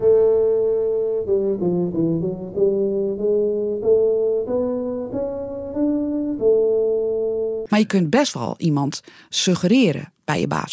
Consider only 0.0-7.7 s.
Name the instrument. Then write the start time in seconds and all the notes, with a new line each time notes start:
tuba
0.00 A3
1.26 G3
1.60 F3
1.93 E3
2.21 F#3
2.55 G3
3.17 G#3
3.82 A3
4.46 B3
5.12 C#4
5.73 D4
6.39 A3